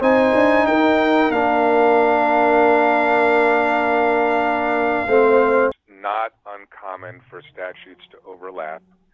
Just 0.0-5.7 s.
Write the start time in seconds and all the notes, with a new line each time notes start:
0.00 C4 D#4 C5 G#5
0.35 D4
0.66 D#4 A#4 G5
1.30 A#3 D4 F5
5.07 A3 C4 C5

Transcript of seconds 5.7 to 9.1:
not uncommon for statutes to overlap.